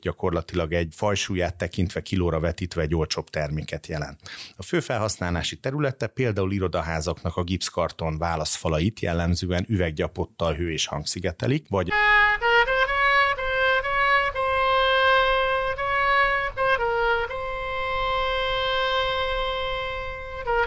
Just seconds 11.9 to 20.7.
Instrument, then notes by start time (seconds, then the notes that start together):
oboe
11.90 G#4
12.41 A#4
12.66 C5
12.86 C#5
13.37 C5
13.82 C#5
14.34 C5
15.76 C#5
16.57 C5
16.78 A#4
17.29 C5
20.45 A#4